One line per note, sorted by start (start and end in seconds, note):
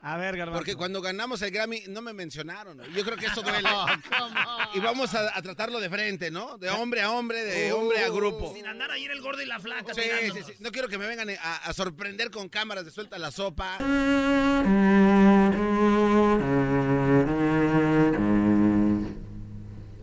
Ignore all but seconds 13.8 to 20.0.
13.80 14.64 C#4
14.64 15.51 G3
15.55 16.39 G#3
16.39 17.26 C#3
17.26 18.13 D#3
18.16 19.03 G#2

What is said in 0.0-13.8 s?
A ver, Garbanzo. Porque cuando ganamos el Grammy no me mencionaron. Yo creo que eso duele. y vamos a, a tratarlo de frente, ¿no? De hombre a hombre, de hombre a grupo. Sin andar ahí en el gordo y la flaca. Sí, sí, mirándonos. sí. No quiero que me vengan a, a sorprender con cámaras de suelta la sopa.